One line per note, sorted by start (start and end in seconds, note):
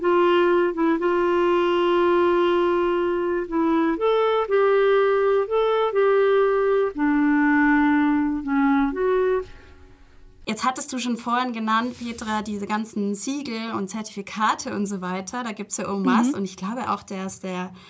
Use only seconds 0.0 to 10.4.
0.00 0.73 F4
0.73 0.98 E4
0.98 3.46 F4
3.47 3.97 E4
3.97 4.46 A4
4.48 5.47 G4
5.47 5.92 A4
5.92 6.91 G4
6.94 8.43 D4
8.43 8.92 C#4
8.92 9.41 F#4